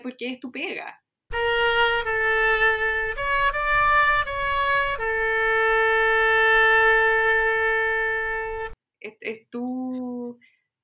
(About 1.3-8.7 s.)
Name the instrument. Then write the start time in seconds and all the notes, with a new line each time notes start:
oboe
1.32 A#4
2.04 A4
3.16 C#5
3.52 D5
4.25 C#5
4.98 A4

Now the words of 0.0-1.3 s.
Porque es tu pega.